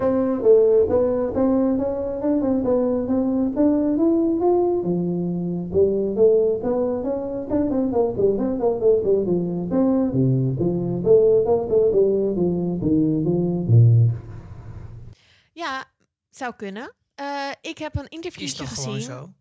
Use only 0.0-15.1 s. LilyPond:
\new Staff \with { instrumentName = "tuba" } { \time 4/4 \tempo 4 = 136 c'4 a4 b4 c'4 | cis'4 d'8 c'8 b4 c'4 | d'4 e'4 f'4 f4~ | f4 g4 a4 b4 |
cis'4 d'8 c'8 ais8 g8 c'8 ais8 | a8 g8 f4 c'4 c4 | f4 a4 ais8 a8 g4 | f4 dis4 f4 ais,4 | }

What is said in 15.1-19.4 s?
Ja, zou kunnen. Eh, ik heb een interviewtje gezien zo?